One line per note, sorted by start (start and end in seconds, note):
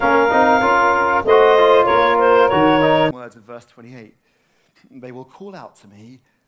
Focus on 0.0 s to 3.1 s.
0.00 0.32 A#3
0.00 0.29 C#4
0.00 1.24 A#4
0.00 1.24 F5
0.29 0.61 C4
0.29 0.61 D#4
0.61 1.23 C#4
0.61 1.23 F4
1.24 1.86 A3
1.24 1.58 F#4
1.24 1.85 C5
1.24 1.85 D#5
1.58 2.50 F4
1.85 2.51 A#3
1.85 3.10 A#4
1.85 2.16 C#5
2.18 2.48 C5
2.48 3.11 D#3
2.48 2.81 F#4
2.48 3.11 C#5
2.81 3.11 D#4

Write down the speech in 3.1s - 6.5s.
words of verse 28 they will call out to me,